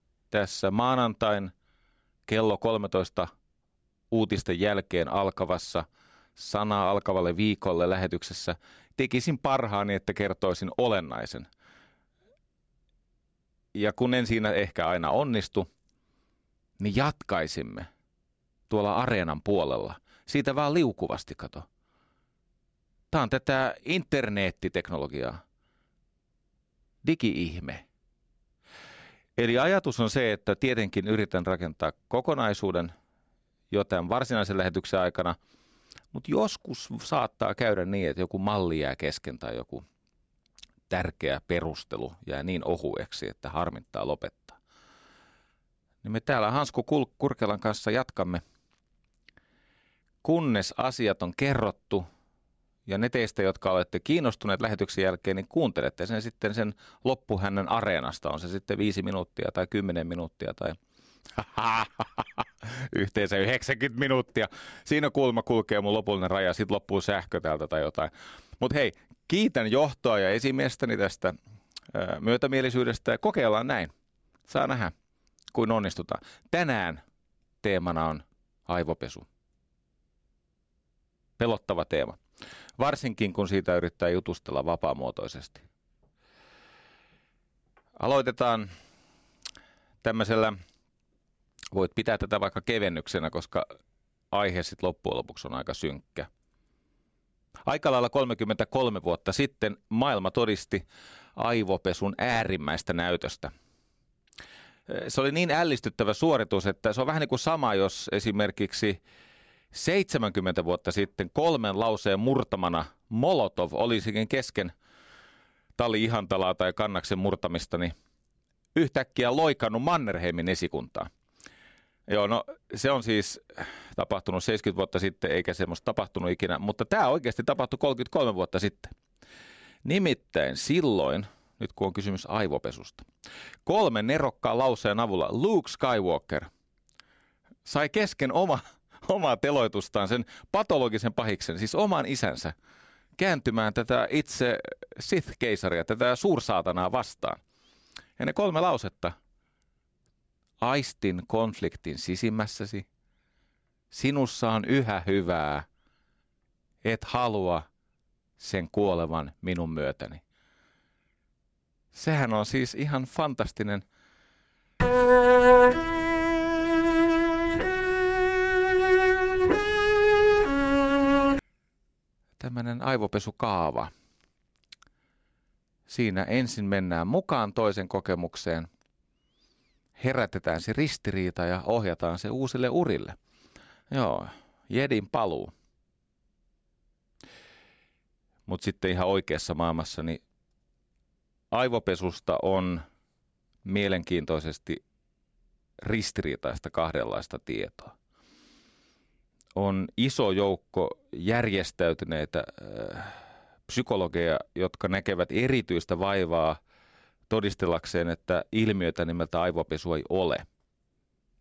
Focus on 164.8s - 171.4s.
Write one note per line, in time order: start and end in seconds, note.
164.80 165.72 B3
165.72 167.59 E4
167.61 169.49 F#4
169.52 170.45 G#4
170.45 171.38 C#4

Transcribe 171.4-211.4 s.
tämmöinen aivopesukaava. Siinä ensin mennään mukaan toisen kokemukseen, herätetään se ristiriita ja ohjataan se uusille urille. Joo, Jedin paluu. Mutta sitten ihan oikeassa maailmassa, niin aivopesusta on mielenkiintoisesti ristiriitaista kahdenlaista tietoa. On iso joukko järjestäytyneitä äh, psykologeja, jotka näkevät erityistä vaivaa todistellakseen, että ilmiötä nimeltä aivopesu ei ole.